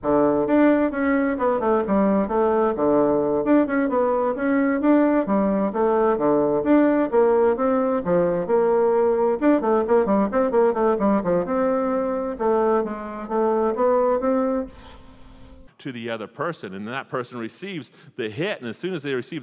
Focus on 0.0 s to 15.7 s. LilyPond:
\new Staff \with { instrumentName = "bassoon" } { \time 4/4 \tempo 4 = 131 d4 d'4 cis'4 b8 a8 | g4 a4 d4. d'8 | cis'8 b4 cis'4 d'4 g8~ | g8 a4 d4 d'4 ais8~ |
ais8 c'4 f4 ais4.~ | ais8 d'8 a8 ais8 g8 c'8 ais8 a8 | g8 f8 c'2 a4 | gis4 a4 b4 c'4 | }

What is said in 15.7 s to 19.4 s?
to the other person, and that person receives the hit, and as soon as they receive